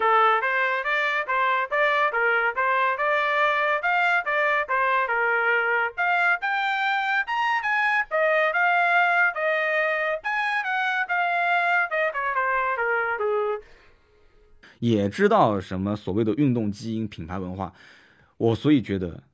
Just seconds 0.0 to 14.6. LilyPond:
\new Staff \with { instrumentName = "trumpet" } { \time 4/4 \tempo 4 = 141 a'4 c''4 d''4 c''4 | d''4 ais'4 c''4 d''4~ | d''4 f''4 d''4 c''4 | ais'2 f''4 g''4~ |
g''4 ais''4 gis''4 dis''4 | f''2 dis''2 | gis''4 fis''4 f''2 | dis''8 cis''8 c''4 ais'4 gis'4 | }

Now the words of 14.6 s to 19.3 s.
也知道什么所谓的运动基因、品牌文化。我所以觉得。